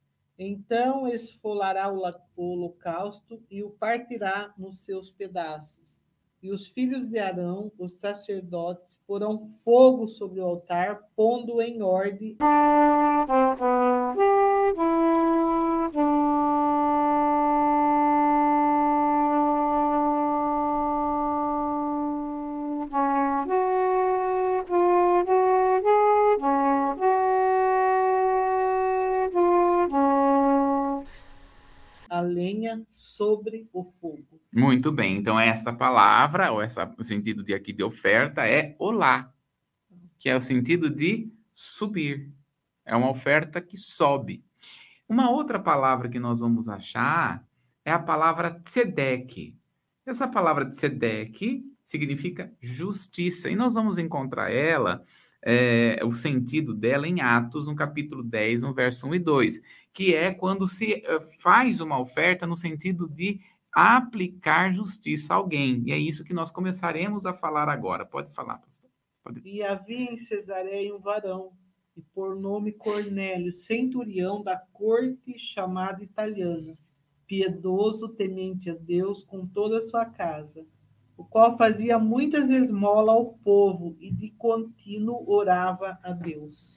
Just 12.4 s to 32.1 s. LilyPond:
\new Staff \with { instrumentName = "saxophone" } { \time 4/4 \tempo 4 = 103 d'4. c'8 b4 g'4 | e'2 d'2~ | d'1~ | d'1~ |
d'2 cis'4 fis'4~ | fis'4 f'4 fis'4 gis'4 | cis'4 fis'2.~ | fis'4 f'4 cis'2 | }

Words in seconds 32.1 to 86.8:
a lenha sobre o fogo. Muito bem. Então, essa palavra, ou essa, o sentido de aqui de oferta, é olá, que é o sentido de subir. É uma oferta que sobe. Uma outra palavra que nós vamos achar é a palavra tzedek. Essa palavra tzedek significa justiça. E nós vamos encontrar ela, é, o sentido dela em Atos, no capítulo 10, no verso 1 e 2, que é quando se eh, faz uma oferta no sentido de aplicar justiça a alguém. E é isso que nós começaremos a falar agora. Pode falar, pastor. Pode... E havia em Cesareia um varão, e por nome Cornélio, centurião da corte chamada italiana, piedoso, temente a Deus com toda a sua casa o qual fazia muitas esmolas ao povo e de contínuo orava a Deus.